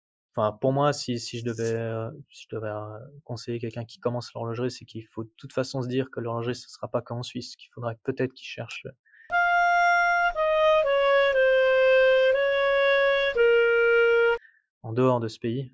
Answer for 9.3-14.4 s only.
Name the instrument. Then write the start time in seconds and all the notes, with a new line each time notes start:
clarinet
9.30 F5
10.34 D#5
10.84 C#5
11.33 C5
12.33 C#5
13.35 A#4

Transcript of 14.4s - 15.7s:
en dehors de ce pays.